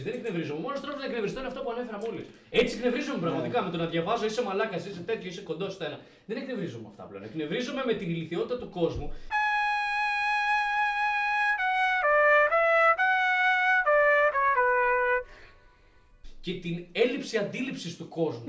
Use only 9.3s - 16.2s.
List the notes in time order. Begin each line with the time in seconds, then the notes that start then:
9.30 G#5
11.58 F#5
12.02 D5
12.50 E5
12.97 F#5
13.85 D5
14.32 C#5
14.55 B4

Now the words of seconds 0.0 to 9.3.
Δεν εκνευρίζομαι. Ο μόνος τρόπος να εκνευρίζει είναι αυτό που ανέφερα μόλις. Έτσι εκνευρίζομαι πραγματικά με το να διαβάζω είσαι μαλάκας, είσαι τέτοιο, είσαι κοντός ένα. Δεν εκνευρίζομαι με αυτά πλέον. Εκνευρίζομαι με την ηλικιότητα του κόσμου